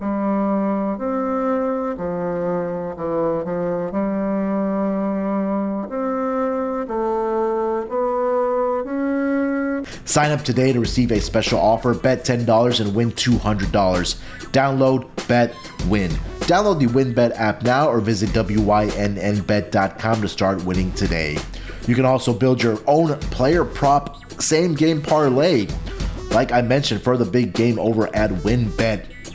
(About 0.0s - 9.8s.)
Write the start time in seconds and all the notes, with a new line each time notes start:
0.00 G3
0.97 C4
1.97 F3
2.96 E3
3.44 F3
3.91 G3
5.88 C4
6.87 A3
7.88 B3
8.83 C#4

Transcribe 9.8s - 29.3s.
Sign up today to receive a special offer. Bet $10 and win $200. Download, bet, win. Download the WynnBET app now or visit WYNNBet.com to start winning today. You can also build your own player prop same game parlay. Like I mentioned, for the big game over at WynnBET.